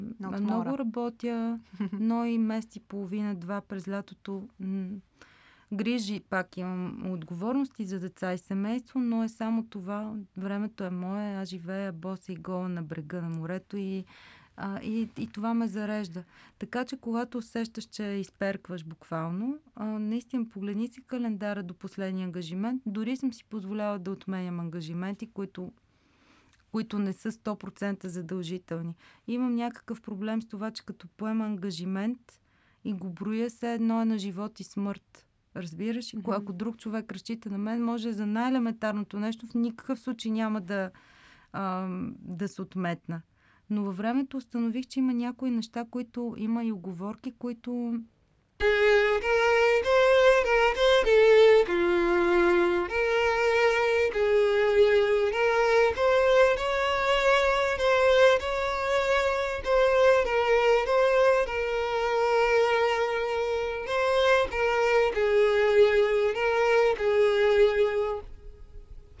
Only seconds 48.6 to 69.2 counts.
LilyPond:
\new Staff \with { instrumentName = "violin" } { \time 4/4 \tempo 4 = 98 gis'4 ais'4 c''4 ais'8 c''8 | a'4 f'2 ais'4~ | ais'4 gis'2 ais'4 | c''4 cis''2 c''4 |
cis''2 c''4 ais'4 | c''4 ais'2.~ | ais'4 c''4 ais'4 gis'4~ | gis'4 ais'4 gis'2 | }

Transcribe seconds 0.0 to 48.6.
много работя, но и месец и половина, два през лятото. Грижи, пак имам отговорности за деца и семейство, но е само това. Времето е мое, аз живея боса и гола на брега на морето и а, и, и това ме зарежда. Така че, когато усещаш, че изперкваш буквално, а, наистина погледни си календара до последния ангажимент. Дори съм си позволяла да отменям ангажименти, които които не са 100% задължителни. Имам някакъв проблем с това, че като поема ангажимент и го броя се едно е на живот и смърт. Разбираш? Mm-hmm. Ако друг човек разчита на мен, може за най-елементарното нещо в никакъв случай няма да, а, да се отметна. Но във времето установих, че има някои неща, които има и оговорки, които